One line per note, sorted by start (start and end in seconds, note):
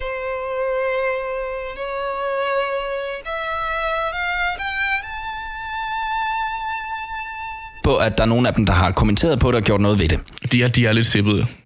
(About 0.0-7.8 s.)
0.00 1.76 C5
1.76 3.21 C#5
3.25 4.12 E5
4.12 4.57 F5
4.58 5.02 G5
5.02 7.82 A5